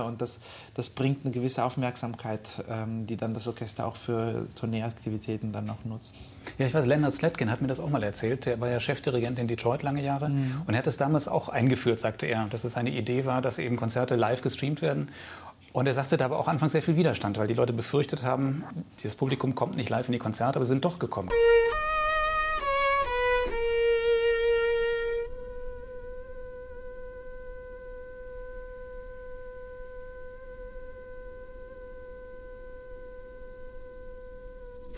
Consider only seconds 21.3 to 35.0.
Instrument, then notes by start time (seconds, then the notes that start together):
viola
21.30 A#4
21.71 D#5
22.60 C#5
23.04 B4
23.51 A#4
25.26 B4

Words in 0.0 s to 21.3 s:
Und das, das bringt eine gewisse Aufmerksamkeit, ähm, die dann das Orchester auch für Tourneeaktivitäten dann auch nutzt. Ja, ich weiß, Leonard Sletkin hat mir das auch mal erzählt. Der war ja Chefdirigent in Detroit lange Jahre mhm. und er hat es damals auch eingeführt, sagte er, dass es eine Idee war, dass eben Konzerte live gestreamt werden. Und er sagte, da war auch anfangs sehr viel Widerstand, weil die Leute befürchtet haben, dieses Publikum kommt nicht live in die Konzerte, aber sie sind doch gekommen.